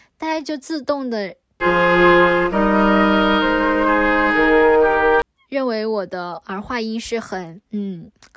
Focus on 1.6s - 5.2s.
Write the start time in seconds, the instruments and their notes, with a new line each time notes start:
1.60 bassoon F3, clarinet F4, oboe G#4, flute C5
2.51 bassoon G3, clarinet D#4, oboe A#4, flute D#5
3.41 bassoon G#3, flute C5
3.86 oboe G#4
4.34 bassoon D#3, flute A#4
4.81 oboe G4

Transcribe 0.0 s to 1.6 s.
大家就自动的